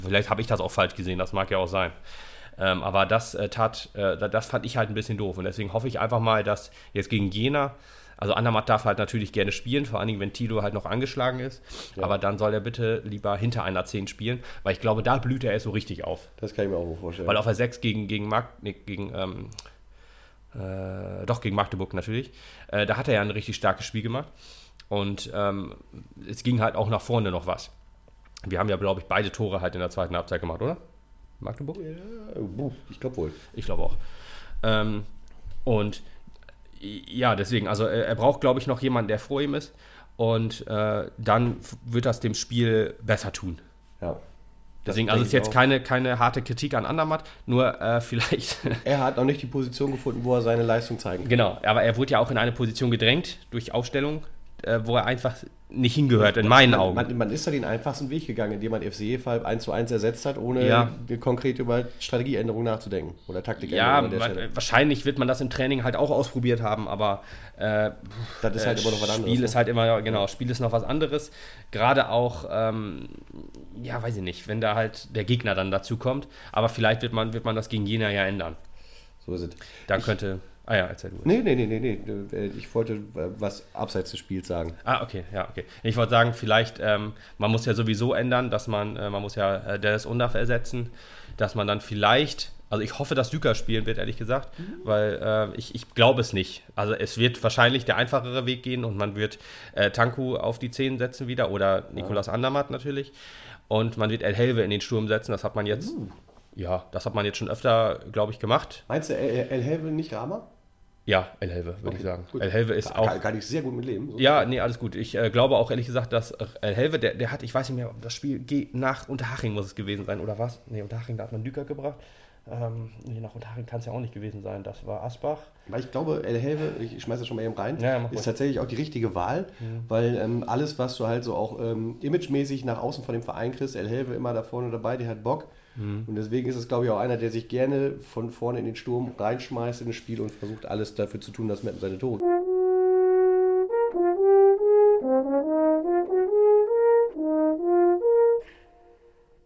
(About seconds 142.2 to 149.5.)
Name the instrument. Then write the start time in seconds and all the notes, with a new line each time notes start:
horn
142.20 F4
142.40 F#4
143.69 A#4
143.94 F4
144.15 G4
144.57 G#4
145.01 C4
145.23 C#4
145.41 D#4
145.83 F4
146.08 F#4
146.27 G#4
146.67 A#4
147.15 D#4
147.58 F4
148.00 A#4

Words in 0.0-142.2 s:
Vielleicht habe ich das auch falsch gesehen, das mag ja auch sein. Ähm, aber das äh, tat, äh, das fand ich halt ein bisschen doof. Und deswegen hoffe ich einfach mal, dass jetzt gegen Jena also Andermatt darf halt natürlich gerne spielen, vor allen Dingen, wenn Tilo halt noch angeschlagen ist. Ja. Aber dann soll er bitte lieber hinter einer 10 spielen, weil ich glaube, da blüht er so richtig auf. Das kann ich mir auch vorstellen. Weil auf der 6 gegen, gegen, Mark, nee, gegen ähm, äh, doch gegen Magdeburg natürlich, äh, da hat er ja ein richtig starkes Spiel gemacht. Und ähm, es ging halt auch nach vorne noch was. Wir haben ja, glaube ich, beide Tore halt in der zweiten Halbzeit gemacht, oder? Magdeburg? Ja, ich glaube wohl. Ich glaube auch. Ähm, und ja, deswegen, also er, braucht, glaube ich, noch jemanden, der vor ihm ist. Und äh, dann wird das dem Spiel besser tun. Ja. Deswegen, also ist jetzt keine, keine harte Kritik an Andermatt, nur äh, vielleicht. Er hat noch nicht die Position gefunden, wo er seine Leistung zeigen kann. Genau, aber er wurde ja auch in eine Position gedrängt durch Aufstellung, äh, wo er einfach nicht hingehört, in meinen man, Augen. Man, man, ist da den einfachsten Weg gegangen, indem man FCE-Fall 1 zu 1 ersetzt hat, ohne ja. konkret über Strategieänderungen nachzudenken oder Taktikänderungen. Ja, wahrscheinlich wird man das im Training halt auch ausprobiert haben, aber äh, das ist halt immer noch was anderes. Spiel ne? ist halt immer, genau, Spiel ist noch was anderes. Gerade auch, ähm, ja, weiß ich nicht, wenn da halt der Gegner dann dazu kommt, aber vielleicht wird man, wird man das gegen Jena ja ändern. So ist es. Da könnte Ah ja, erzähl du. Nee, nee, nee, nee, nee. Ich wollte äh, was abseits des Spiels sagen. Ah, okay, ja, okay. Ich wollte sagen, vielleicht, ähm, man muss ja sowieso ändern, dass man, äh, man muss ja äh, Dennis Undaf ersetzen, dass man dann vielleicht, also ich hoffe, dass Düker spielen wird, ehrlich gesagt, mhm. weil äh, ich, ich glaube es nicht. Also es wird wahrscheinlich der einfachere Weg gehen und man wird äh, Tanku auf die 10 setzen wieder oder Nikolas ja. Andermatt natürlich. Und man wird El Helve in den Sturm setzen, das hat man jetzt. Uh. Ja, das hat man jetzt schon öfter, glaube ich, gemacht. Meinst du El, El Helve nicht Rama? Ja, El Helve, würde okay, ich sagen. Gut. El Helve ist kann, auch. Kann, kann, ich sehr gut mit leben. So ja, nee, alles gut. Ich äh, glaube auch ehrlich gesagt, dass El Helve, der, der hat, ich weiß nicht mehr, das Spiel nach Unterhaching muss es gewesen sein, oder was? Nee, Unterhaching, da hat man Düker gebracht. Ähm, nee, nach Unterhaching kann es ja auch nicht gewesen sein. Das war Asbach. Weil ich glaube, El Helve, ich schmeiße das schon mal eben rein, ja, ist tatsächlich auch die richtige Wahl, mhm. weil ähm, alles, was du halt so auch ähm, imagemäßig nach außen von dem Verein kriegst, El Helve immer da vorne dabei, der hat Bock. Mhm. Und deswegen ist es, glaube ich, auch einer, der sich gerne von vorne in den Sturm reinschmeißt in das Spiel und versucht, alles dafür zu tun, dass Meppen seine Tore